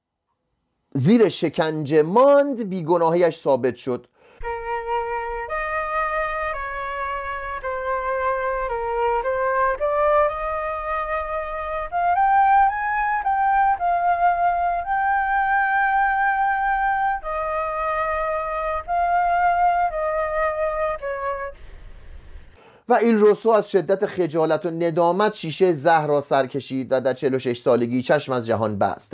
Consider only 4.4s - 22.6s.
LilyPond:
\new Staff \with { instrumentName = "flute" } { \time 4/4 \tempo 4 = 112 ais'2 dis''2 | cis''2 c''2 | ais'4 c''4 d''4 dis''4~ | dis''2 f''8 g''4 gis''8~ |
gis''8 g''4 f''2 g''8~ | g''1 | dis''2. f''4~ | f''4 dis''2 cis''4 | }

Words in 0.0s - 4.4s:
زیر شکنجه ماند بیگناهیش ثابت شد.